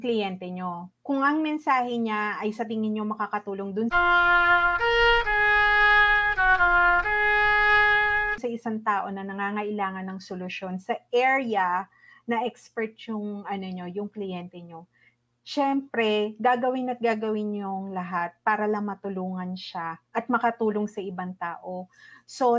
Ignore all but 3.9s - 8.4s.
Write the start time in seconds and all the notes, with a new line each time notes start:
3.91 F4
4.79 A#4
5.25 G#4
6.36 F#4
6.57 F4
7.03 G#4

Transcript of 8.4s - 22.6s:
sa isang tao na nangangailangan ng solusyon sa area na expert yung ano nyo, yung kliyente nyo, syempre, gagawin at gagawin yung lahat para lang matulungan siya at makatulong sa ibang tao. So,